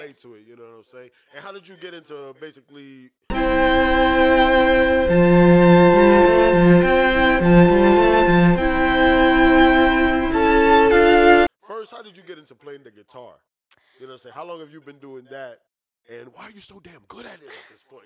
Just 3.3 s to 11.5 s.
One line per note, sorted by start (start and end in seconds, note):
3.30 5.05 C4
3.30 5.08 E4
3.30 10.32 C5
3.30 5.08 G5
5.08 5.92 F3
5.08 7.12 F4
5.08 6.81 A5
5.92 6.21 G3
6.26 6.53 A3
6.53 6.82 F3
6.81 7.39 C4
6.81 7.39 G5
7.13 7.42 E4
7.39 7.69 F3
7.39 8.59 F4
7.39 8.56 A5
7.69 7.96 G3
7.96 8.25 A3
8.26 8.55 F3
8.55 10.30 C4
8.55 10.90 E4
8.55 10.31 G5
10.32 10.91 C#4
10.32 11.47 A4
10.32 10.90 A5
10.90 11.47 D4
10.90 11.47 F4
10.90 11.47 F5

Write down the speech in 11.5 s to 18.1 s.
first? How did you get into playing the guitar? You know what I'm saying? How long have you been doing that? And why are you so damn good at it at this point?